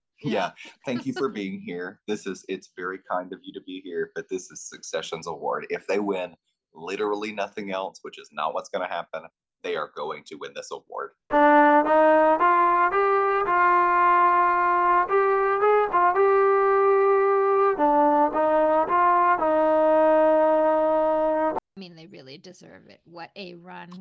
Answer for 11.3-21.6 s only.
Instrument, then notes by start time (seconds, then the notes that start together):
trombone
11.31 D4
11.85 D#4
12.39 F4
12.91 G4
13.45 F4
15.08 G4
15.60 G#4
15.92 F4
16.15 G4
17.77 D4
18.33 D#4
18.88 F4
19.38 D#4